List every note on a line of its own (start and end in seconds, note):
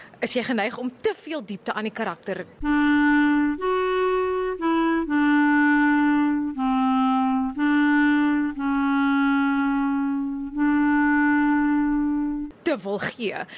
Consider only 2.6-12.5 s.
2.62 3.58 D4
3.58 4.57 F#4
4.58 5.06 E4
5.06 6.54 D4
6.54 7.54 C4
7.55 8.54 D4
8.55 10.52 C#4
10.52 12.51 D4